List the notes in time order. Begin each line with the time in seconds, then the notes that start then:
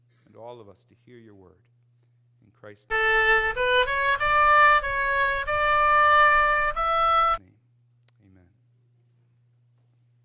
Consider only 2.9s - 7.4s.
2.90 A4
3.56 B4
3.86 C#5
4.19 D5
4.82 C#5
5.46 D5
6.75 E5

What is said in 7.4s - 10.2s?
name, amen.